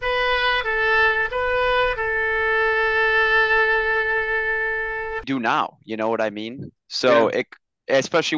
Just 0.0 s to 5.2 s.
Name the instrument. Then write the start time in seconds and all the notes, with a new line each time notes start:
oboe
0.01 B4
0.63 A4
1.31 B4
1.96 A4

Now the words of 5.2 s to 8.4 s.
do now? You know what I mean? So it especially